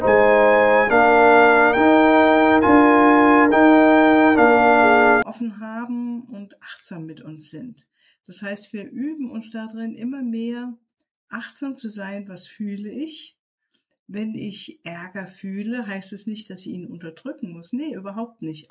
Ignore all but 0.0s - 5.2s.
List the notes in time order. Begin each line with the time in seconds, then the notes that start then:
0.00 G#3 D#4 C5 G#5
0.88 A#3 D4 A#4 F5
1.73 D#4 G5
2.61 D4 F4 G#5
3.51 D#4 G5
4.34 A#3 D4 F5
4.80 G#4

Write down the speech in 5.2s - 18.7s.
offen haben und achtsam mit uns sind. Das heißt, wir üben uns darin immer mehr achtsam zu sein, was fühle ich, wenn ich Ärger fühle, heißt es nicht, dass ich ihn unterdrücken muss. Nee, überhaupt nicht.